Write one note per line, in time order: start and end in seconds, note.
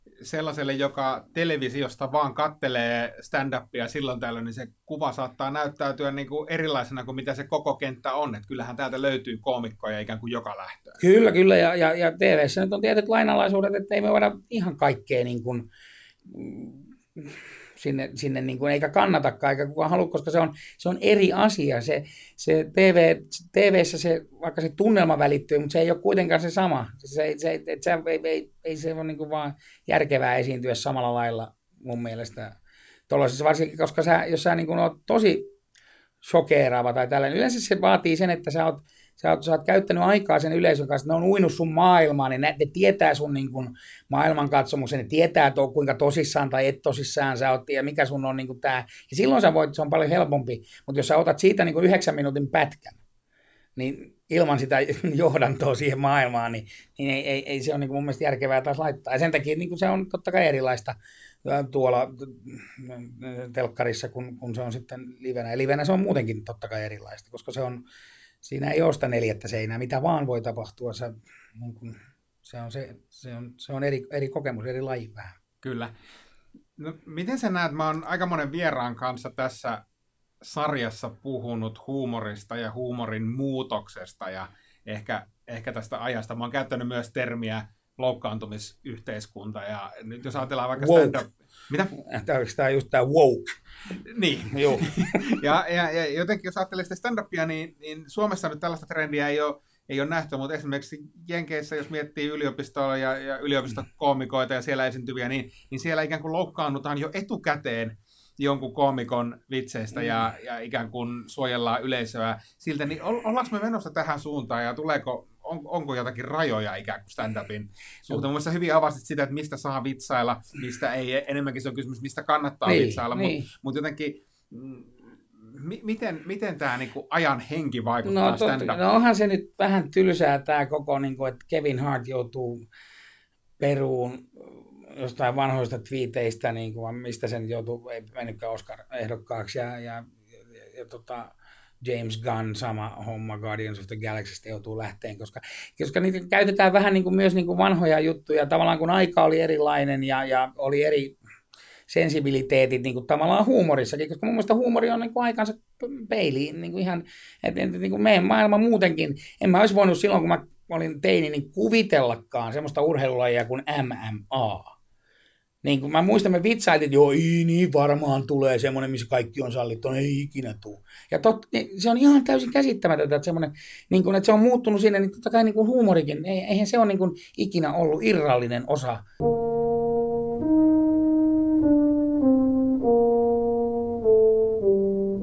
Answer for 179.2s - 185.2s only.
179.20 180.40 A#3
180.41 181.61 D#4
181.62 182.20 D4
182.20 182.80 C4
182.83 184.02 A#3
184.02 184.61 A3
184.61 185.21 G3